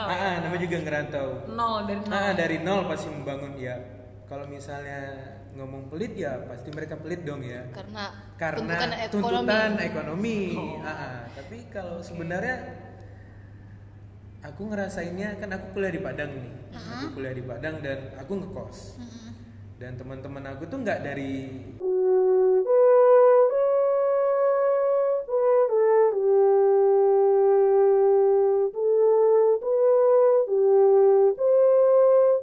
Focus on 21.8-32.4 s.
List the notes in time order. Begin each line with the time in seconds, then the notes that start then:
21.80 F#4
22.65 B4
23.49 C#5
25.27 B4
25.69 A4
26.12 G4
28.73 A4
29.61 B4
30.47 G4
31.37 C5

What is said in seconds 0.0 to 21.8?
ah, ya. ah, namanya juga ngerantau Nol dari nol. Ah, dari nol pasti membangun ya kalau misalnya ngomong pelit ya pasti mereka pelit dong ya Karena, karena tuntutan ekonomi. tuntutan ekonomi. Ah, ah. Tapi kalau sebenarnya aku ngerasainnya kan aku kuliah di Padang nih, aku kuliah di Padang dan aku ngekos. Dan teman-teman aku tuh nggak dari